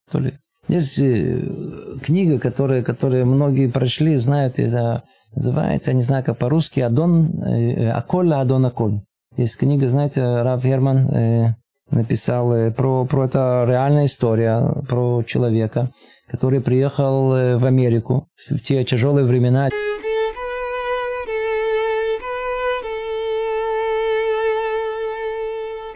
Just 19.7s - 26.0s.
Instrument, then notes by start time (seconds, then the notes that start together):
violin
19.70 G#4
20.02 A4
20.34 B4
21.26 A4
22.20 B4
22.82 A4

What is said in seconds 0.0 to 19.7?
то ли это. Есть э, книга, которая, которую многие прошли, знают, это называется, я не знаю, как по-русски, Адон, э, Акола Адон Аколь. Есть книга, знаете, Рав Герман, э, написал э, про, про это реальная история, про человека, который приехал э, в Америку в те тяжелые времена